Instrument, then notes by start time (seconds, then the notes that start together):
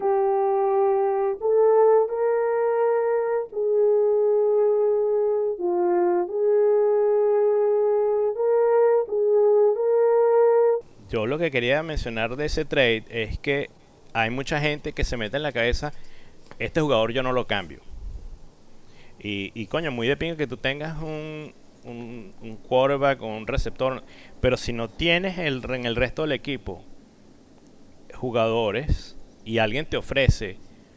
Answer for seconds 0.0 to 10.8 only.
horn
0.00 G4
1.40 A4
2.08 A#4
3.52 G#4
5.58 F4
6.28 G#4
8.35 A#4
9.08 G#4
9.75 A#4